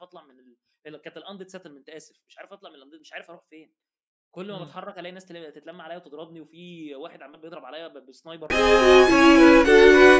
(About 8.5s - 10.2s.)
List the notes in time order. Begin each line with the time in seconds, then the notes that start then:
8.50 C4 G#4 D#5 G#5
8.81 F#4
9.07 C#4 E4 C#5
9.37 B4
9.64 D4 F#4 A4 F#5
9.93 B4